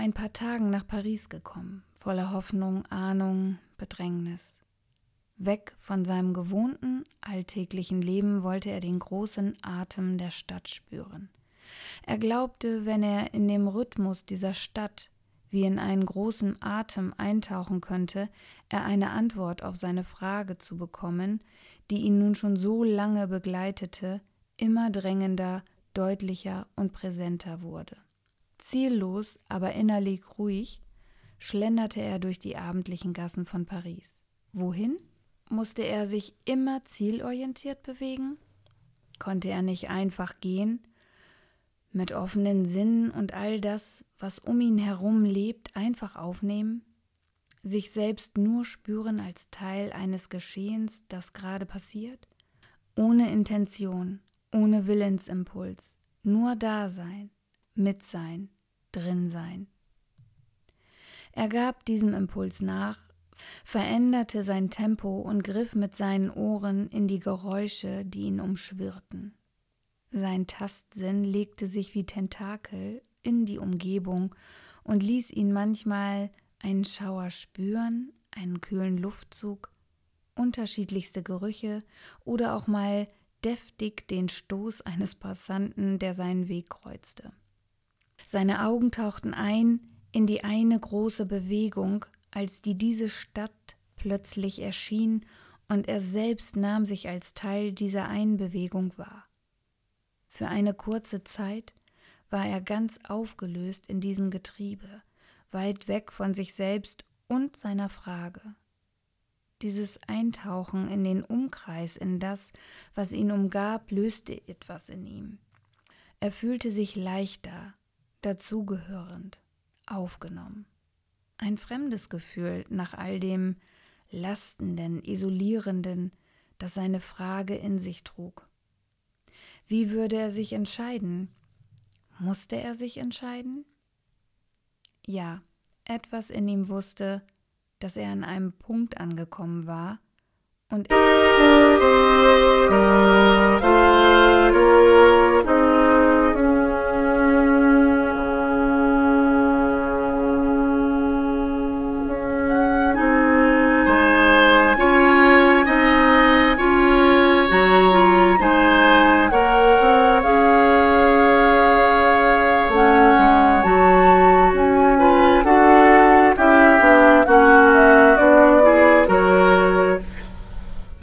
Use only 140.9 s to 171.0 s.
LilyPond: <<
  \new Staff \with { instrumentName = "flute" } { \time 4/4 \tempo 4 = 66 dis''2. f''4 | cis''4 dis''4 f''2~ | f''1~ | f''8. fis''8 gis''2~ gis''8.~ |
gis''2~ gis''16 ais''4 gis''8.~ | gis''16 fis''4 f''2~ f''8. | fis''4 a''4 gis''4 fis''4 | e''4 fis''8 e''8 d''4 cis''4 | }
  \new Staff \with { instrumentName = "oboe" } { \time 4/4 ais'4 c''4 ais'4 c''4 | ais'4 gis'2.~ | gis'1~ | gis'2~ gis'16 c''4 cis''8.~ |
cis''16 dis''4 cis''2 c''8.~ | c''16 cis''2.~ cis''8.~ | cis''2~ cis''8 b'8 a'4 | g'4 fis'4. gis'8 ais'4 | }
  \new Staff \with { instrumentName = "clarinet" } { \time 4/4 g'2. f'4~ | f'4 dis'4 cis'2~ | cis'1~ | cis'4~ cis'16 dis'2 f'8.~ |
f'16 dis'4 f'4 fis'8 f'8 dis'8.~ | dis'16 ais'4 gis'2~ gis'8. | cis'4 fis'4. f'8 fis'4 | e'8 d'8 cis'4 d'8 e'8 fis'4 | }
  \new Staff \with { instrumentName = "bassoon" } { \time 4/4 dis'8 d'8 c'4 g4 a4 | ais4 c'4 cis'2 | cis1~ | cis16 cis'4 c'4 gis4 cis'8.~ |
cis'16 c'4 cis'4 fis4 gis8.~ | gis16 ais8 c'8 cis'2~ cis'8. | a8 gis8 fis4 cis'4 d'4 | cis'8 b8 ais4 b4 fis4 | }
>>